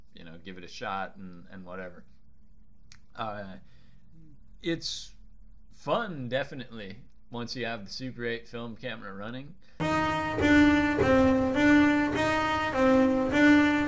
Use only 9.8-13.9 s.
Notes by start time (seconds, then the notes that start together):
9.80 D#4
10.41 D4
11.01 C4
11.54 D4
12.15 D#4
12.73 C4
13.31 D4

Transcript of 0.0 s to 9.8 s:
you know give it a shot and and whatever. Uh, it's fun, definitely, once you have the Super 8 film camera running